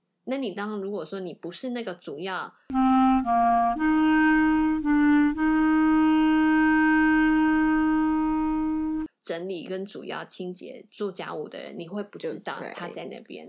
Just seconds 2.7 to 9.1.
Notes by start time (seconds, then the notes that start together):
2.70 C4
3.23 A#3
3.75 D#4
4.81 D4
5.34 D#4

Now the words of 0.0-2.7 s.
那你当如果说你不是那个主要。